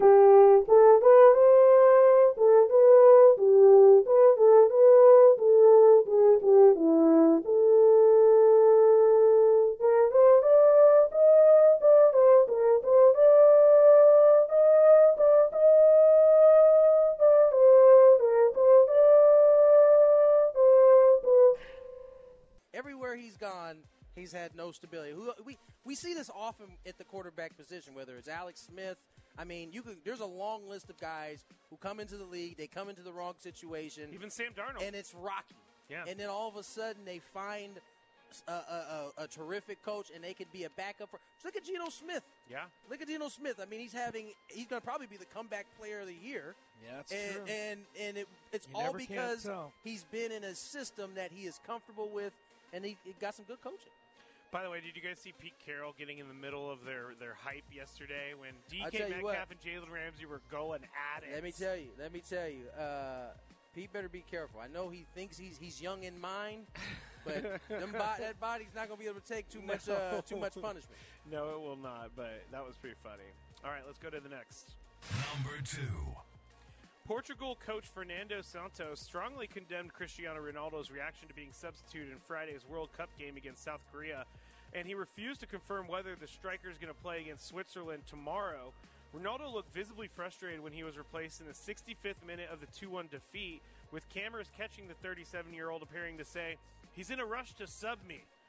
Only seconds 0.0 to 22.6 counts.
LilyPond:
\new Staff \with { instrumentName = "horn" } { \time 4/4 \tempo 4 = 89 g'4 a'8 b'8 c''4. a'8 | b'4 g'4 b'8 a'8 b'4 | a'4 gis'8 g'8 e'4 a'4~ | a'2~ a'8 ais'8 c''8 d''8~ |
d''8 dis''4 d''8 c''8 ais'8 c''8 d''8~ | d''4. dis''4 d''8 dis''4~ | dis''4. d''8 c''4 ais'8 c''8 | d''2~ d''8 c''4 b'8 | }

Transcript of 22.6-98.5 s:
Everywhere he's gone, he's had no stability. We we see this often at the quarterback position, whether it's Alex Smith. I mean, you could, there's a long list of guys who come into the league, they come into the wrong situation, Even Sam Darnold. and it's rocky. Yeah. And then all of a sudden they find a, a, a, a terrific coach, and they could be a backup for. Look at Geno Smith. yeah. Look at Geno Smith. I mean, he's having he's going to probably be the comeback player of the year. Yeah, that's and, true. And and it, it's You all because he's been in a system that he is comfortable with, and he, he got some good coaching. By the way, did you guys see Pete Carroll getting in the middle of their, their hype yesterday when I'll DK tell you what. Metcalf and Jalen Ramsey were going at it? Let me tell you. Let me tell you. Uh, Pete better be careful. I know he thinks he's he's young in mind, but them bo- that body's not going to be able to take too much uh, too much punishment. No, it will not, but that was pretty funny. All right, let's go to the next. Number two. Portugal coach Fernando Santos strongly condemned Cristiano Ronaldo's reaction to being substituted in Friday's World Cup game against South Korea, and he refused to confirm whether the striker is going to play against Switzerland tomorrow. Ronaldo looked visibly frustrated when he was replaced in the 65th minute of the 2 1 defeat, with cameras catching the 37 year old appearing to say, He's in a rush to sub me.